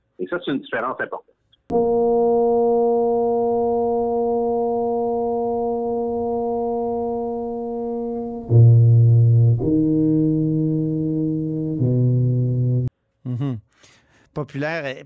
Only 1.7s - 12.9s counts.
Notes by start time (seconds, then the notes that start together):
1.70 A#3
8.49 A#2
9.61 D#3
11.79 B2